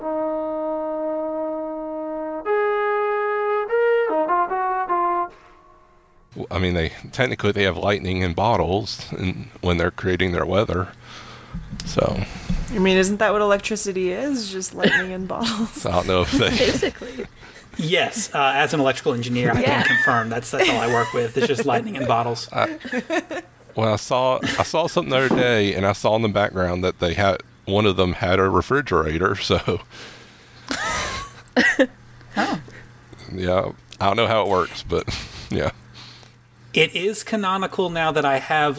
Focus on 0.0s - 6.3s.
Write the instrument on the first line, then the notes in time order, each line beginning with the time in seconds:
trombone
0.00 D#4
2.45 G#4
3.69 A#4
4.09 D#4
4.28 F4
4.49 F#4
4.88 F4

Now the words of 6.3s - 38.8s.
I mean, they technically they have lightning in bottles, and when they're creating their weather. So I mean, isn't that what electricity is? Just lightning in bottles. I don't know if they. Basically. Yes, uh, as an electrical engineer, I Yeah. can confirm that's that's all I work with. It's just lightning in bottles. Well, I saw I saw something the other day, and I saw in the background that they had one of them had a refrigerator, so Oh. yeah, I don't know how it works, but yeah. It is canonical now that I have